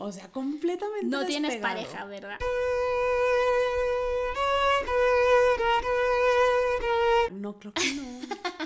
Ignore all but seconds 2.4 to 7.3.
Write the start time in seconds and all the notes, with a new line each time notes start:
2.40 B4
4.34 C#5
4.87 B4
5.57 A#4
5.82 B4
6.81 A#4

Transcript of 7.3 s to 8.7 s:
No, creo que no.